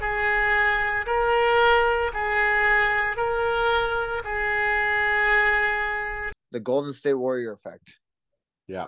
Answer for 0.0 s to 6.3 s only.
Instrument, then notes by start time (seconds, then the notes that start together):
oboe
0.00 G#4
1.06 A#4
2.13 G#4
3.16 A#4
4.24 G#4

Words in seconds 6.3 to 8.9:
the Golden State Warrior effect. Yeah.